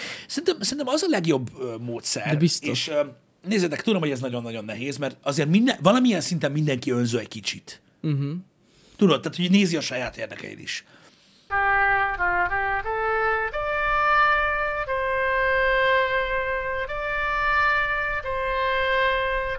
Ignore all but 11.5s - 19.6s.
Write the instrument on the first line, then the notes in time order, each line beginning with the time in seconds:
oboe
11.50 G4
12.17 F4
12.49 G4
12.84 A4
13.52 D5
14.87 C5
16.87 D5
18.24 C5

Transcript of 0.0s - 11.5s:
Szerintem, szerintem az a legjobb módszer. De biztos. És nézzétek, tudom, hogy ez nagyon-nagyon nehéz, mert azért minden, valamilyen szinten mindenki önző egy kicsit. Uh-huh. Tudod, tehát hogy nézi a saját érdekeid is.